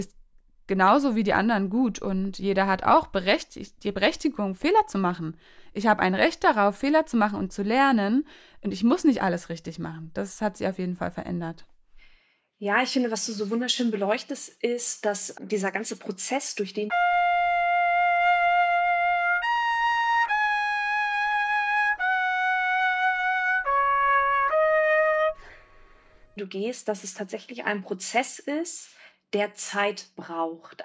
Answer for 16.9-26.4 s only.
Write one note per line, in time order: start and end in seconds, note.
16.90 19.42 F5
19.42 20.26 A#5
20.28 21.97 G#5
21.98 23.65 F#5
23.65 24.49 C#5
24.50 25.34 D#5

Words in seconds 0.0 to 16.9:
genauso wie die anderen gut und jeder hat auch berechtigt, die Berechtigung, Fehler zu machen. Ich habe ein Recht darauf, Fehler zu machen und zu lernen und ich muss nicht alles richtig machen. Das hat sich auf jeden Fall verändert. Ja, ich finde, was du so wunderschön beleuchtest, ist, dass dieser ganze Prozess, durch den